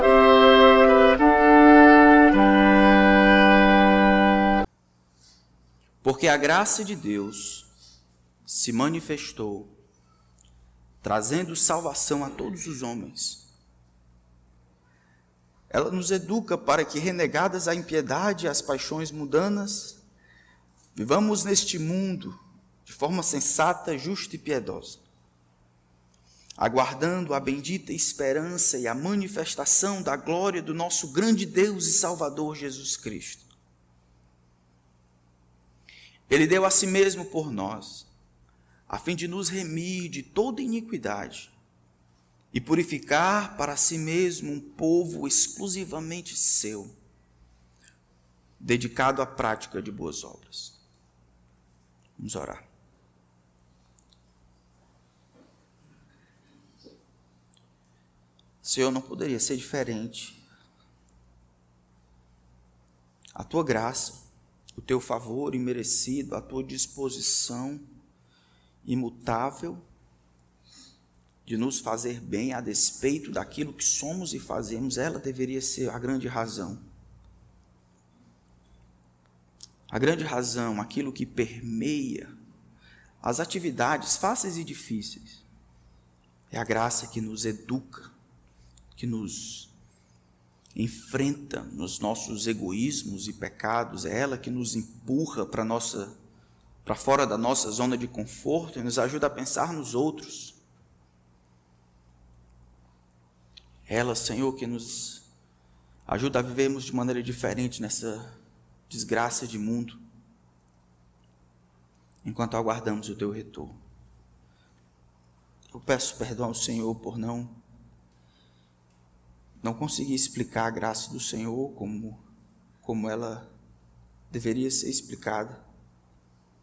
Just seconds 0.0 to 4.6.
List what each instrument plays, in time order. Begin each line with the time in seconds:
0.00 bassoon C4, clarinet G4, oboe C5, flute E5
0.87 oboe B4
1.18 bassoon D4, clarinet D4, oboe A4, flute F#5
2.32 bassoon G3, oboe B4, flute G5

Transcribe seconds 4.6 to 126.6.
Porque a graça de Deus se manifestou, trazendo salvação a todos os homens ela nos educa para que, renegadas a impiedade e as paixões mundanas, vivamos neste mundo de forma sensata, justa e piedosa, aguardando a bendita esperança e a manifestação da glória do nosso grande Deus e Salvador Jesus Cristo. Ele deu a si mesmo por nós, a fim de nos remir de toda iniquidade e purificar para si mesmo um povo exclusivamente seu, dedicado à prática de boas obras. Vamos orar. Senhor, não poderia ser diferente. A tua graça, o teu favor imerecido, a tua disposição imutável de nos fazer bem a despeito daquilo que somos e fazemos, ela deveria ser a grande razão. A grande razão, aquilo que permeia as atividades fáceis e difíceis, é a graça que nos educa, que nos enfrenta nos nossos egoísmos e pecados, é ela que nos empurra para nossa para fora da nossa zona de conforto e nos ajuda a pensar nos outros Ela, Senhor, que nos ajuda a vivermos de maneira diferente nessa desgraça de mundo, enquanto aguardamos o teu retorno. Eu peço perdão ao Senhor por não não conseguir explicar a graça do Senhor como como ela deveria ser explicada.